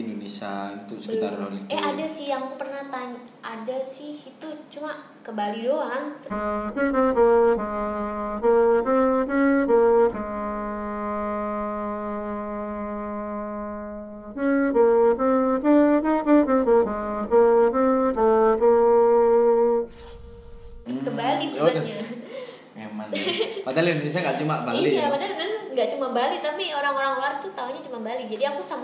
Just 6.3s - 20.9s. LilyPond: \new Staff \with { instrumentName = "bassoon" } { \time 4/4 \tempo 4 = 142 gis4 cis'8 c'8 ais4 gis4~ | gis4 ais4 c'4 cis'4 | ais4 gis2.~ | gis1~ |
gis2. cis'4 | ais4 c'4 d'4 dis'8 d'8 | c'8 ais8 gis4 ais4 c'4 | a4 ais2. | }